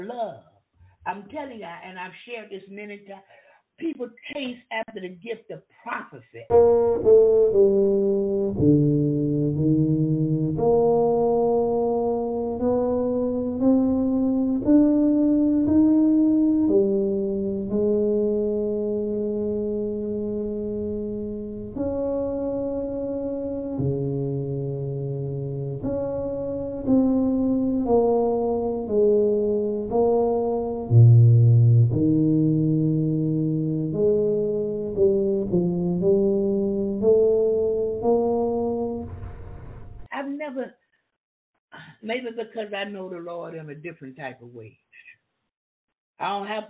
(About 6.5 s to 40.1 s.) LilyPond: \new Staff \with { instrumentName = "tuba" } { \time 4/4 \tempo 4 = 59 ais8 a8 g4 d4 dis4 | ais2 b4 c'4 | d'4 dis'4 g4 gis4~ | gis2. cis'4~ |
cis'4 cis2 cis'4 | c'4 ais4 gis4 ais4 | ais,4 dis2 gis4 | g8 f8 g4 a4 ais4 | }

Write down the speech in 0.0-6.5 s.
love. I'm telling you, and I've shared this many times, people chase after the gift of prophecy.